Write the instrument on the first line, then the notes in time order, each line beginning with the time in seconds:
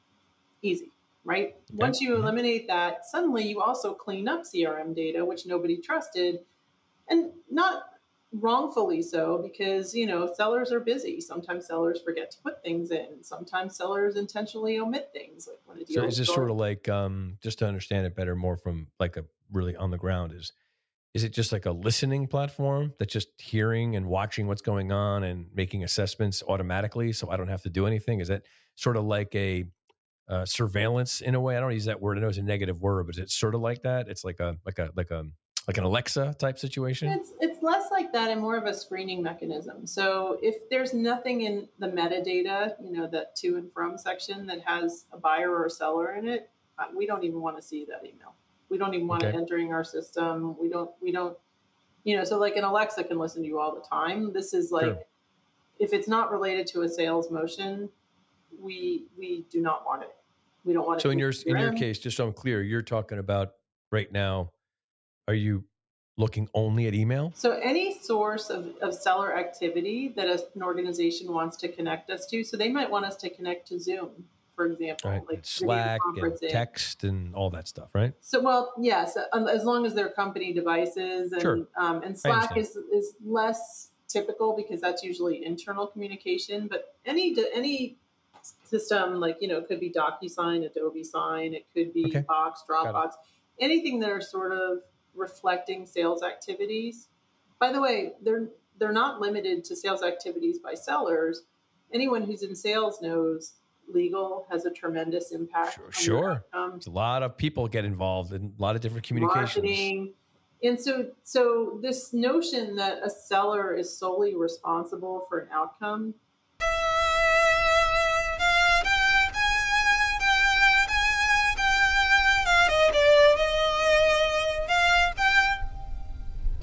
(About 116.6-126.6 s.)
violin
116.60 E5
118.38 F5
118.84 G5
119.34 G#5
120.19 G5
120.88 G#5
121.57 G5
122.45 F5
122.68 D#5
122.93 D5
123.36 D#5
124.67 F5
125.17 G5